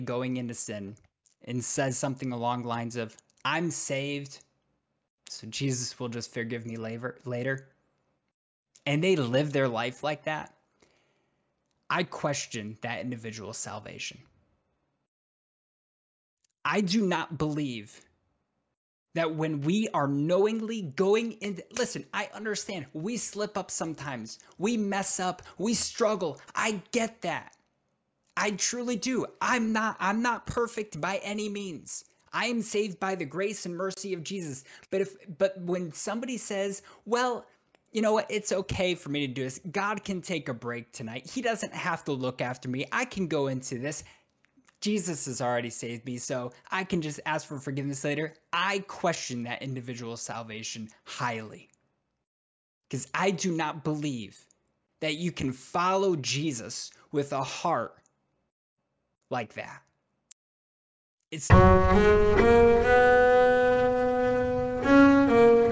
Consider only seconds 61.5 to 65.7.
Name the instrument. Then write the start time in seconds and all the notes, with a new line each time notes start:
double bass
61.50 F#3
61.93 G#3
62.39 A#3
62.83 B3
64.83 C#4
65.28 A#3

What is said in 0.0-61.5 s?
going into sin and says something along the lines of, I'm saved, so Jesus will just forgive me later, and they live their life like that, I question that individual's salvation. I do not believe that when we are knowingly going in listen i understand we slip up sometimes we mess up we struggle i get that I truly do. I'm not I'm not perfect by any means. I am saved by the grace and mercy of Jesus. But if but when somebody says, "Well, you know what? It's okay for me to do this. God can take a break tonight. He doesn't have to look after me. I can go into this. Jesus has already saved me, so I can just ask for forgiveness later." I question that individual's salvation highly. Cuz I do not believe that you can follow Jesus with a heart like that. It's